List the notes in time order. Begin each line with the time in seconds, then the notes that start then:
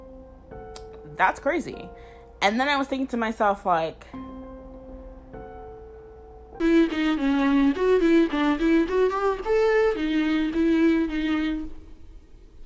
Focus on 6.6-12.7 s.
6.60 E4
6.91 D#4
7.17 C#4
7.76 F#4
8.00 E4
8.30 D4
8.59 E4
8.88 F#4
9.10 G4
9.45 A4
9.95 D#4
10.53 E4
11.08 D#4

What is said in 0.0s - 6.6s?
that's crazy. And then I was thinking to myself, like,